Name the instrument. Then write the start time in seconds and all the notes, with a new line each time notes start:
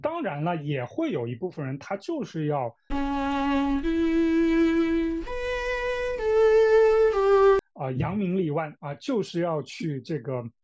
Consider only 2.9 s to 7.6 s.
viola
2.90 C#4
3.83 E4
5.26 B4
6.19 A4
7.12 G4